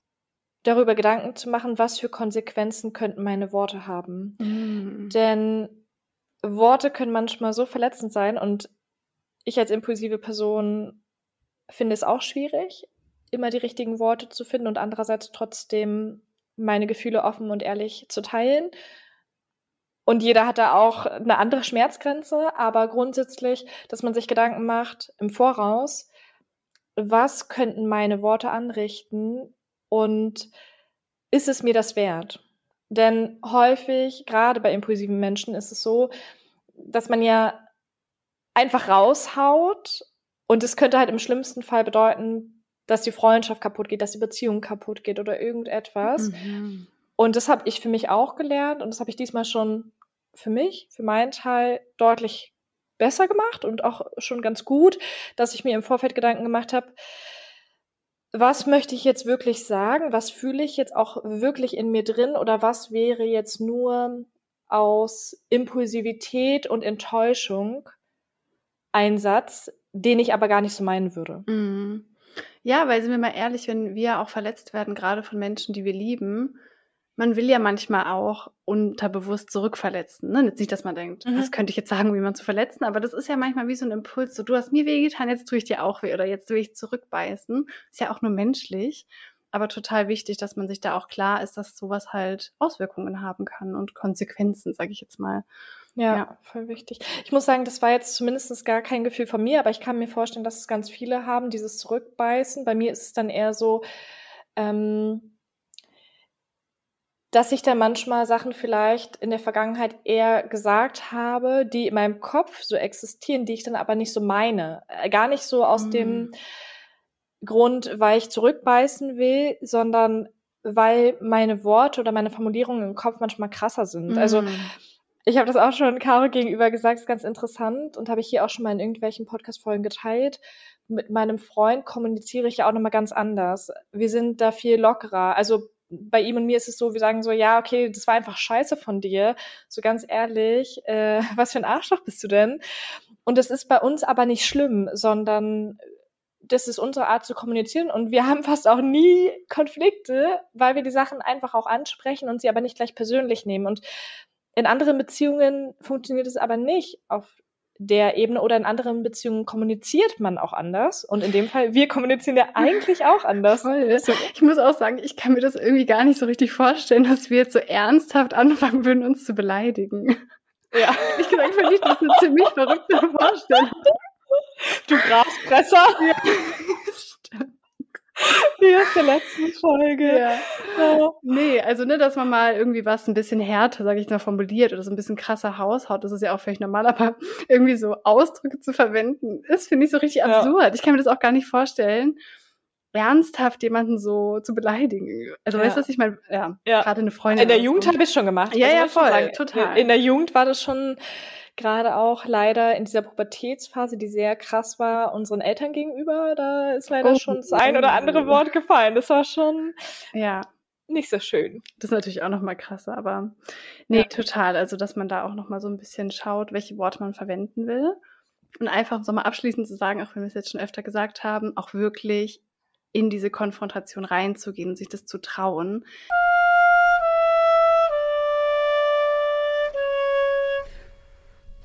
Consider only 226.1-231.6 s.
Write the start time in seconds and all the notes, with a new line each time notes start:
226.10 F5
226.99 E5
227.89 D5
229.74 C#5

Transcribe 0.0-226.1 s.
darüber Gedanken zu machen, was für Konsequenzen könnten meine Worte haben. Mm. Denn Worte können manchmal so verletzend sein und ich als impulsive Person finde es auch schwierig, immer die richtigen Worte zu finden und andererseits trotzdem meine Gefühle offen und ehrlich zu teilen. Und jeder hat da auch eine andere Schmerzgrenze, aber grundsätzlich, dass man sich Gedanken macht im Voraus, was könnten meine Worte anrichten und ist es mir das wert? Denn häufig, gerade bei impulsiven Menschen, ist es so, dass man ja einfach raushaut und es könnte halt im schlimmsten Fall bedeuten, dass die Freundschaft kaputt geht, dass die Beziehung kaputt geht oder irgendetwas. Mhm. Und das habe ich für mich auch gelernt und das habe ich diesmal schon für mich, für meinen Teil deutlich besser gemacht und auch schon ganz gut, dass ich mir im Vorfeld Gedanken gemacht habe, was möchte ich jetzt wirklich sagen? Was fühle ich jetzt auch wirklich in mir drin? Oder was wäre jetzt nur aus Impulsivität und Enttäuschung ein Satz, den ich aber gar nicht so meinen würde? Mhm. Ja, weil sind wir mal ehrlich, wenn wir auch verletzt werden, gerade von Menschen, die wir lieben, man will ja manchmal auch unterbewusst zurückverletzen. Ne? Nicht, dass man denkt, mhm. das könnte ich jetzt sagen, wie man zu verletzen, aber das ist ja manchmal wie so ein Impuls, so du hast mir wehgetan, jetzt tue ich dir auch weh oder jetzt will ich zurückbeißen. Ist ja auch nur menschlich, aber total wichtig, dass man sich da auch klar ist, dass sowas halt Auswirkungen haben kann und Konsequenzen, sage ich jetzt mal. Ja, ja, voll wichtig. Ich muss sagen, das war jetzt zumindest gar kein Gefühl von mir, aber ich kann mir vorstellen, dass es ganz viele haben, dieses Zurückbeißen. Bei mir ist es dann eher so, ähm, dass ich da manchmal Sachen vielleicht in der Vergangenheit eher gesagt habe, die in meinem Kopf so existieren, die ich dann aber nicht so meine. Äh, gar nicht so aus mhm. dem Grund, weil ich zurückbeißen will, sondern weil meine Worte oder meine Formulierungen im Kopf manchmal krasser sind. Also, mhm. Also ich habe das auch schon Caro gegenüber gesagt, ist ganz interessant und habe ich hier auch schon mal in irgendwelchen Podcast-Folgen geteilt. Mit meinem Freund kommuniziere ich ja auch nochmal ganz anders. Wir sind da viel lockerer. Also bei ihm und mir ist es so, wir sagen so, ja, okay, das war einfach scheiße von dir. So ganz ehrlich, äh, was für ein Arschloch bist du denn? Und das ist bei uns aber nicht schlimm, sondern das ist unsere Art zu kommunizieren und wir haben fast auch nie Konflikte, weil wir die Sachen einfach auch ansprechen und sie aber nicht gleich persönlich nehmen. Und in anderen Beziehungen funktioniert es aber nicht auf der Ebene oder in anderen Beziehungen kommuniziert man auch anders. Und in dem Fall, wir kommunizieren ja eigentlich auch anders. Voll. Ich muss auch sagen, ich kann mir das irgendwie gar nicht so richtig vorstellen, dass wir jetzt so ernsthaft anfangen würden, uns zu beleidigen. Ja. Ich gesagt, finde ich das eine ziemlich verrückte Vorstellung. Du Grasfresser. Ja. Wie aus der letzten Folge. Ja. ja. Nee, also ne, dass man mal irgendwie was ein bisschen härter, sage ich mal, formuliert oder so ein bisschen krasser haushaut, das ist ja auch völlig normal, aber irgendwie so Ausdrücke zu verwenden, ist, finde ich, so richtig ja. absurd. Ich kann mir das auch gar nicht vorstellen, ernsthaft jemanden so zu beleidigen. Also ja. weißt du, was ich meine? Ja, ja. gerade eine Freundin. In der Jugend habe ich schon gemacht. Ja, also, ja, voll, total. In der Jugend war das schon gerade auch leider in dieser Pubertätsphase, die sehr krass war, unseren Eltern gegenüber, da ist leider oh, schon das ein oder andere Wort gefallen. Das war schon ja nicht so schön. Das ist natürlich auch noch mal krasser, aber nee, ja. total. Also, dass man da auch noch mal so ein bisschen schaut, welche Worte man verwenden will. Und einfach so mal abschließend zu sagen, auch wenn wir es jetzt schon öfter gesagt haben, auch wirklich in diese Konfrontation reinzugehen und sich das zu trauen.